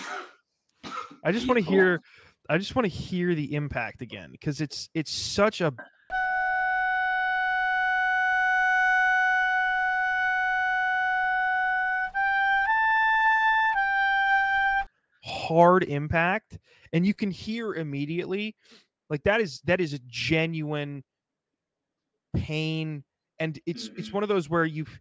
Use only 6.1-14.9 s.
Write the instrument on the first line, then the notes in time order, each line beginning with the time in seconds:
clarinet
6.10 F#5
12.13 G5
12.66 A5
13.74 G5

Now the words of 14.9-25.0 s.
hard impact and you can hear immediately like that is that is a genuine pain. And it's it's one of those where you